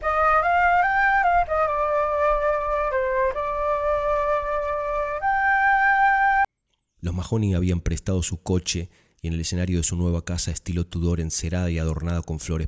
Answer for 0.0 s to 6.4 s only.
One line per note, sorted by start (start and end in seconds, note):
0.02 0.42 D#5
0.42 0.82 F5
0.82 1.23 G5
1.23 1.44 F5
1.47 1.67 D#5
1.67 2.91 D5
2.91 3.32 C5
3.34 5.21 D5
5.21 6.45 G5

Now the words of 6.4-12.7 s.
Los Mahoney habían prestado su coche y en el escenario de su nueva casa estilo Tudor encerada y adornada con flores